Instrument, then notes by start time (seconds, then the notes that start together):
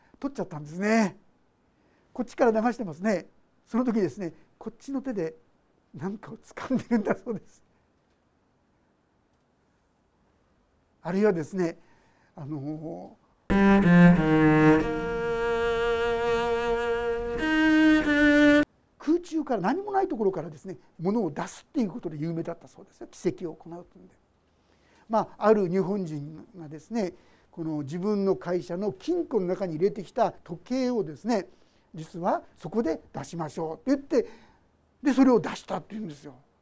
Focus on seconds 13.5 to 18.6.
cello
13.50 G3
13.83 F3
14.16 D#3
14.80 A#3
17.39 D#4
18.04 D4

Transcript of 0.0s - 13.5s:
撮っちゃったんですね。こっちから流してますね。その時ですねこっちの手で何かを掴んでるんだそうです。あるいはですねあの